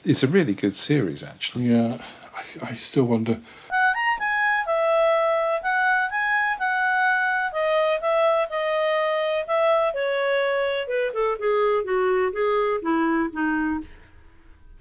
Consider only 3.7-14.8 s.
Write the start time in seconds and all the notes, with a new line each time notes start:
3.70 F#5
3.94 A#5
4.18 G#5
4.65 E5
5.62 F#5
6.10 G#5
6.58 F#5
7.52 D#5
8.00 E5
8.49 D#5
9.46 E5
9.94 C#5
10.87 B4
11.13 A4
11.39 G#4
11.84 F#4
12.32 G#4
12.81 E4
13.32 D#4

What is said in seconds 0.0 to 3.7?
It's a really good series, actually. yeah, I, I still wonder.